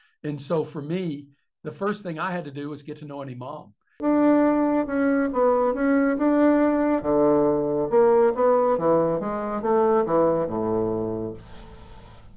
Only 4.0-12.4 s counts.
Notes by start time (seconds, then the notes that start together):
4.00 D4
4.86 C#4
5.32 B3
5.74 C#4
6.17 D4
7.02 D3
7.89 A#3
8.34 B3
8.77 E3
9.20 G#3
9.62 A3
10.05 E3
10.47 A2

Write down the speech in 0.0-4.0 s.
And so for me, the first thing I had to do was get to know an imam.